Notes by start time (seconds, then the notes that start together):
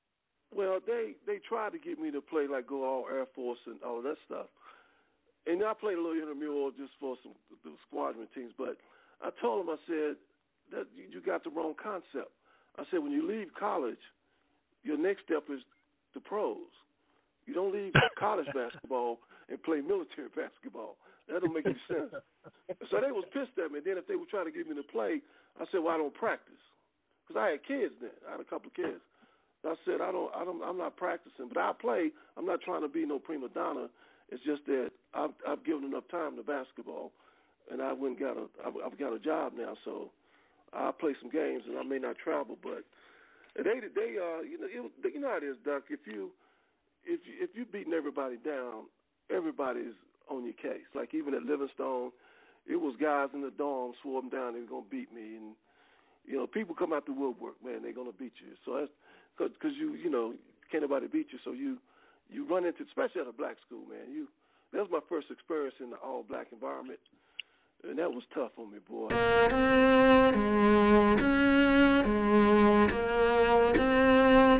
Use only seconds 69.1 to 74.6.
69.10 A#3
69.50 C4
70.33 G#3
71.20 C#4
72.04 G#3
72.90 A#3
73.77 C4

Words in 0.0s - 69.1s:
Well, they they tried to get me to play like go all Air Force and all of that stuff, and I played a little intramural just for some the squadron teams. But I told them I said that you, you got the wrong concept. I said when you leave college, your next step is the pros. You don't leave college basketball and play military basketball. That don't make any sense. so they was pissed at me. And then if they were trying to get me to play, I said, well, I don't practice because I had kids then. I had a couple of kids. I said, I don't, I don't, I'm not practicing, but I play. I'm not trying to be no prima donna. It's just that I've, I've given enough time to basketball, and I went got a, I've, I've got a job now, so I'll play some games, and I may not travel, but they, they, uh, you know, it, you know how it is, Duck. If you, if you, if you beating everybody down, everybody's on your case. Like even at Livingstone, it was guys in the dorm swore them down they were gonna beat me, and you know, people come out the woodwork, man, they're gonna beat you. So that's because you, you know, can't nobody beat you. So you, you run into, especially at a black school, man. You, that was my first experience in the all black environment, and that was tough on me, boy.